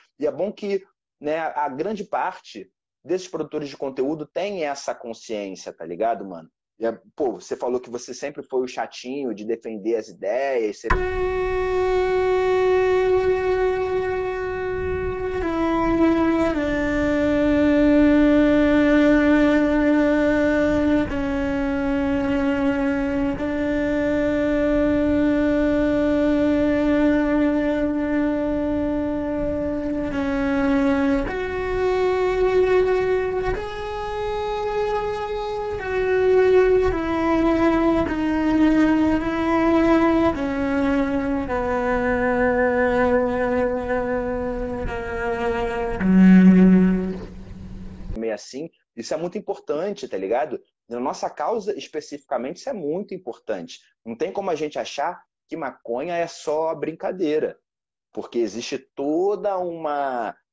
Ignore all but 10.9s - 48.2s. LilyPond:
\new Staff \with { instrumentName = "cello" } { \time 4/4 \tempo 4 = 53 fis'1 | e'4 d'2.~ | d'4 cis'2 d'4~ | d'1~ |
d'4 cis'4 fis'2 | gis'2 fis'4 e'4 | dis'4 e'4 cis'4 b4~ | b2 ais4 fis4 | }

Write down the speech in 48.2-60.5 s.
meio assim. Isso é muito importante, tá ligado? Na nossa causa, especificamente, isso é muito importante. Não tem como a gente achar que maconha é só brincadeira. Porque existe toda uma,